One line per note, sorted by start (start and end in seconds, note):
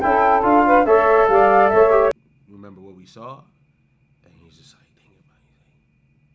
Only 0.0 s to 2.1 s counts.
0.00 0.43 C#4
0.00 0.42 E4
0.00 0.65 A4
0.00 0.42 G5
0.42 0.85 D4
0.42 0.85 F4
0.42 0.85 F5
0.65 0.85 B4
0.85 1.27 A3
0.85 1.90 A4
0.85 1.27 C#5
0.85 1.27 E5
1.28 1.70 G3
1.28 1.71 D5
1.28 1.69 F5
1.69 2.11 A3
1.69 2.11 C#5
1.69 2.11 E5
1.90 2.11 G4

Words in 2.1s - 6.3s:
remember what we saw? And he's just like about it.